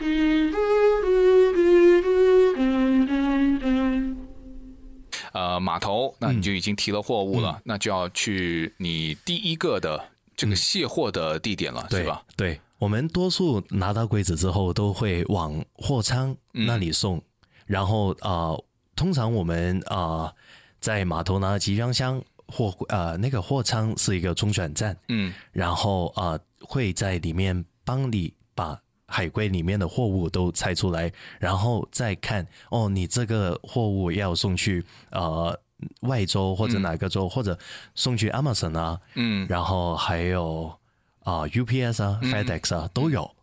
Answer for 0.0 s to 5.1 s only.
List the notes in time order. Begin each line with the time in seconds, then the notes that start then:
0.00 D#4
0.52 G#4
1.02 F#4
1.54 F4
2.02 F#4
2.55 C4
3.07 C#4
3.61 C4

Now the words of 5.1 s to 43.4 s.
呃码头，那你就已经提了货物了，嗯、那就要去你第一个的这个卸货的地点了，嗯、是吧？对，我们多数拿到柜子之后都会往货仓那里送，嗯、然后啊、呃，通常我们啊、呃、在码头拿集装箱。货呃，那个货仓是一个中转站，嗯，然后呃会在里面帮你把海柜里面的货物都拆出来，然后再看哦，你这个货物要送去呃外州或者哪个州，嗯、或者 送去 Amazon 啊，嗯，然后还有 啊、呃、UPS 啊、嗯、FedEx 啊都有。